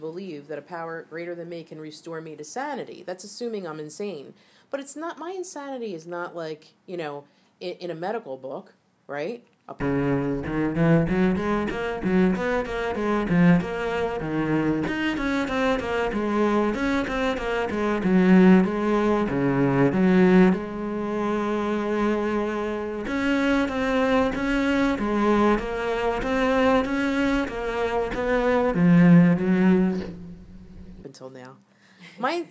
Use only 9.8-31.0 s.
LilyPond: \new Staff \with { instrumentName = "cello" } { \time 4/4 \tempo 4 = 95 cis4 dis8 e8 fis8 gis8 ais8 fis8 | b8 ais8 gis8 f8 ais4 dis4 | dis'8 cis'8 c'8 ais8 gis4 cis'8 c'8 | ais8 gis8 fis4 gis4 cis4 |
fis4 gis2.~ | gis4 cis'4 c'4 cis'4 | gis4 ais4 c'4 cis'4 | ais4 b4 f4 fis4 | }